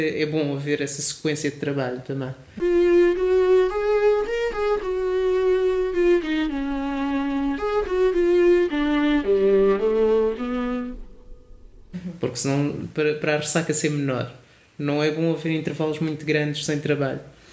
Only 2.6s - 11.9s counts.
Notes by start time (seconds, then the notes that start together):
2.60 F4
3.16 F#4
3.70 G#4
4.27 A#4
4.52 G#4
4.82 F#4
5.94 F4
6.22 D#4
6.49 C#4
7.58 G#4
7.86 F#4
8.13 F4
8.70 D4
9.24 G3
9.79 A3
10.38 B3